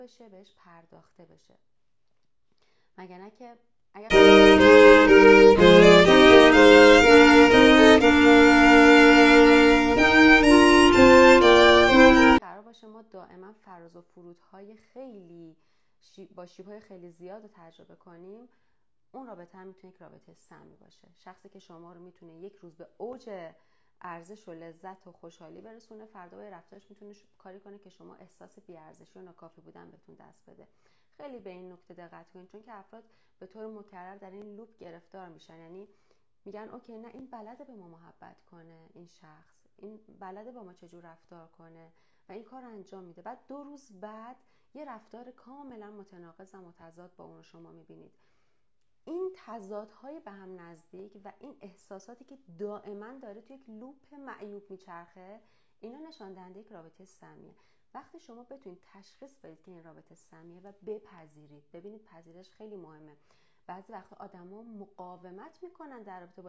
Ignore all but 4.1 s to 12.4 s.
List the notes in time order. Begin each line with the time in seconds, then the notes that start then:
4.10 G3 D#4 A#4 D#5
4.58 G#3 G#4 C5
5.07 G3 A#4
5.53 F3 G#3 G#4
5.60 C5
5.81 D5
6.04 C4 D#4 G4 D#5
6.29 A#3
6.52 G#3 C5 F5
7.00 A#3 D4 A#4
7.50 C4 D#4 D#5
7.76 A4
8.00 A#3 D4 A#4 F5
9.96 D#4 G5
10.42 D4 F4 A#5
10.92 C4 C5 A5
11.41 A#3 D5 G5
11.87 C4 E4 C5
12.15 A#4